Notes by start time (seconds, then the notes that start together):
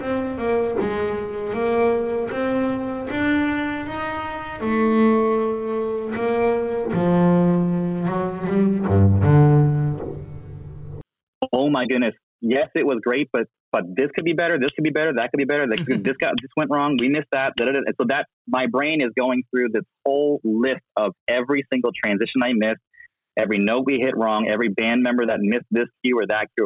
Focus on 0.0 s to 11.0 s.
0.00 C4
0.37 A#3
0.79 G#3
1.53 A#3
2.31 C4
3.10 D4
3.86 D#4
4.60 A3
6.15 A#3
6.92 F3
8.08 F#3
8.47 G3
8.87 G2
9.23 D3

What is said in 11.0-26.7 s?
oh my goodness, yes, it was great, but but this could be better. This could be better. That could be better. That could, this got this went wrong. We missed that. Da, da, da. And so that my brain is going through this whole list of every single transition I missed, every note we hit wrong, every band member that missed this cue or that cue